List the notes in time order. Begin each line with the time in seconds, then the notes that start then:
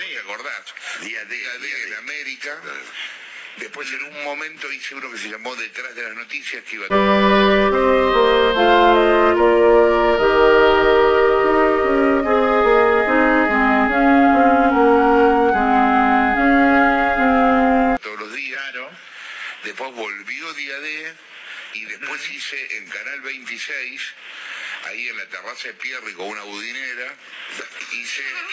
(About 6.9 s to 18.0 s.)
6.90 G3 G4 B4 D5
7.70 C4 C5 D#5
8.13 A#3
8.53 A3 F4 F5
8.94 D#5
9.35 A#3 A#4 D5
10.18 D#3 G4 D#5
11.42 D#4
11.83 C#4
12.24 C4 G#4
12.63 A#3
13.05 C4 D#4
13.48 G#3 C4
13.87 C#4 F5
14.32 C4
14.69 A#3 A#4 F#5
15.51 G#3 C4 G#4
16.33 C#4 F5
17.15 C4